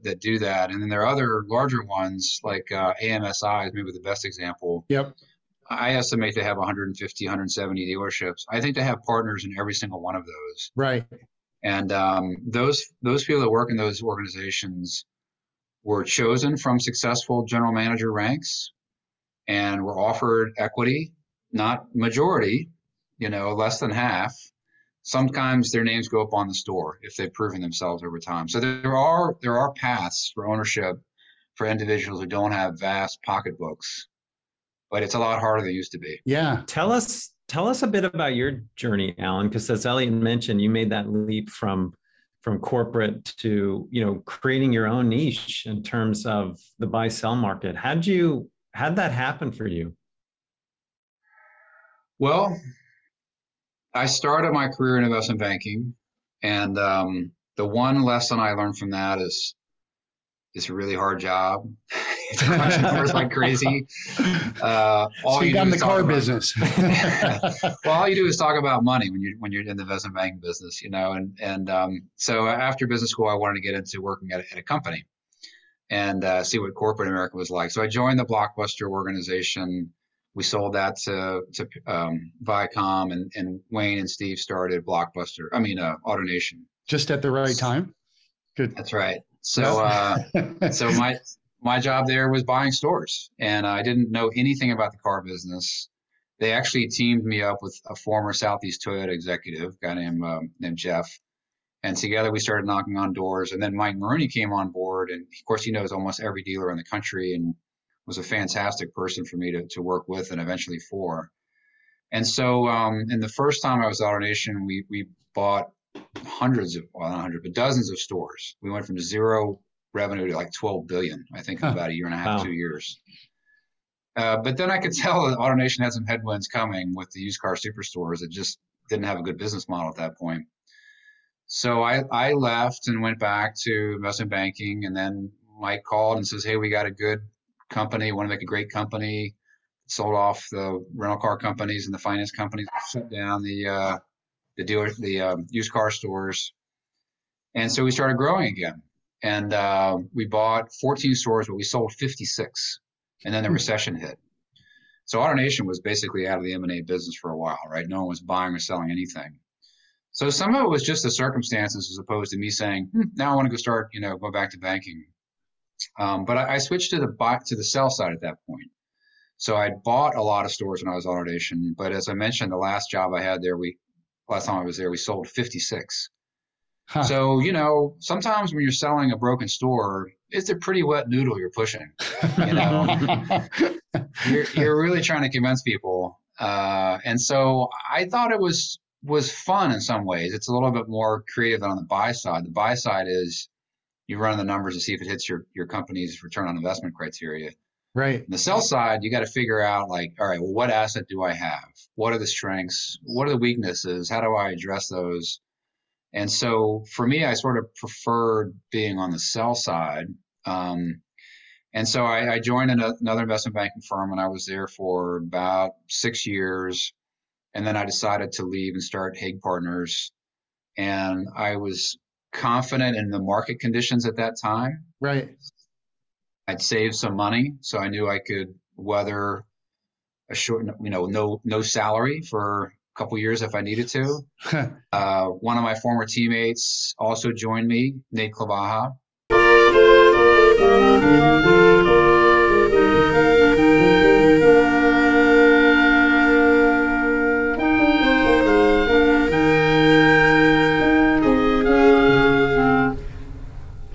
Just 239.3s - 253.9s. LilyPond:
<<
  \new Staff \with { instrumentName = "oboe" } { \time 4/4 \tempo 4 = 141 d''4 c''4 d''4 dis''4 | f''2 d''2 | dis''4 f''4 g''2 | f''1~ |
f''2.~ f''8 g''8~ | g''4. f''2 g''8~ | g''1 | dis''4 f''2. | }
  \new Staff \with { instrumentName = "viola" } { \time 4/4 ais'4 c''4 ais'2~ | ais'4 a'4 ais'2~ | ais'1~ | ais'1~ |
ais'1~ | ais'8 c''2 ais'4.~ | ais'1 | gis'1 | }
  \new Staff \with { instrumentName = "clarinet" } { \time 4/4 f'2. ais8 c'8 | d'8 ais8 f'2. | dis'4. d'8 dis'2 | d'1~ |
d'2.~ d'8 dis'8~ | dis'2~ dis'8 d'4 dis'8~ | dis'1~ | dis'4 cis'2 c'4 | }
  \new Staff \with { instrumentName = "tuba" } { \time 4/4 ais4 a4 ais8 a8 g4 | d8 dis8 f4 ais4. gis8 | g8 dis8 ais4 dis8 f8 g8 dis8 | ais1~ |
ais2.~ ais8 dis'8 | d'8 c'8 ais8 gis4 ais4 dis8~ | dis2. dis'4 | c'4 cis'4 cis2 | }
>>